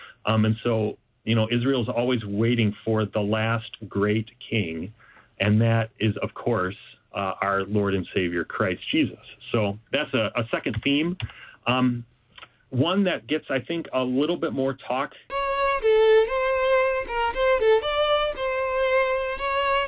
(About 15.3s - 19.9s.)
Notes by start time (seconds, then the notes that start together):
15.30 C#5
15.82 A4
16.27 C5
17.07 A#4
17.34 C5
17.60 A4
17.82 D5
18.36 C5
19.38 C#5